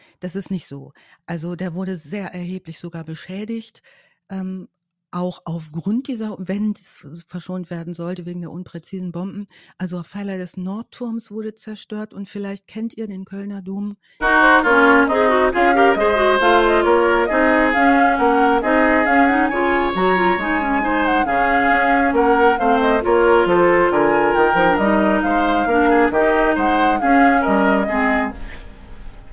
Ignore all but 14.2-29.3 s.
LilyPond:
<<
  \new Staff \with { instrumentName = "flute" } { \time 4/4 \tempo 4 = 136 ais'8 c''8 cis''4 dis''4 f''4 | dis''4 f''8 dis''8 cis''4 dis''4 | f''4 fis''4 dis''4 f''8 fis''8 | gis''4 ais''4 gis''4. fis''8 |
f''2 fis''4 f''8 dis''8 | cis''4 c''4 gis''4 g''4 | dis''4 f''2 dis''4 | fis''4 f''4 dis''2 | }
  \new Staff \with { instrumentName = "oboe" } { \time 4/4 fis'4 f'4 dis'4 gis'8 ais'8 | c''2 ais'4 gis'4~ | gis'4 ais'4 gis'2 | cis''2. c''4 |
gis'2 ais'4 c''4 | ais'4 a'4 ais'2~ | ais'4 c''4 ais'8 gis'8 g'4 | c''4 gis'4 ais'4 gis'4 | }
  \new Staff \with { instrumentName = "clarinet" } { \time 4/4 dis'4 cis'4 gis'8 fis'8 f'8 g'8 | gis'8 fis'8 f'2 dis'4 | cis'2 dis'4 cis'8 dis'8 | f'4 fis'8 f'8 dis'8 cis'8 dis'4 |
cis'2. c'4 | f'2.~ f'8 dis'16 d'16 | dis'2 d'4 dis'4~ | dis'4 cis'2 c'4 | }
  \new Staff \with { instrumentName = "bassoon" } { \time 4/4 dis'4 ais4 c'4 cis'4 | gis4 a4 ais4 c'4 | cis'4 ais4 c'4 cis'4 | cis4 fis4 gis2 |
cis4 cis'4 ais4 a4 | ais4 f4 d4 dis8 f8 | g4 gis4 ais4 dis4 | gis4 cis'4 g4 gis4 | }
>>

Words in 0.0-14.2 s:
Das ist nicht so. Also der wurde sehr erheblich sogar beschädigt. Ähm, auch aufgrund dieser, wenn dies verschont werden sollte, wegen der unpräzisen Bomben. Also Pfeiler des Nordturms wurde zerstört und vielleicht kennt ihr den Kölner Dom